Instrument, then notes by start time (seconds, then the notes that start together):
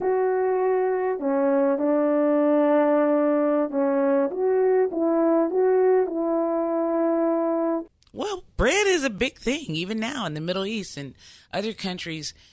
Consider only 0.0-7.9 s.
horn
0.00 F#4
1.19 C#4
1.78 D4
3.70 C#4
4.30 F#4
4.91 E4
5.50 F#4
6.06 E4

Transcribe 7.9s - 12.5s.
Well, bread is a big thing even now in the Middle East and other countries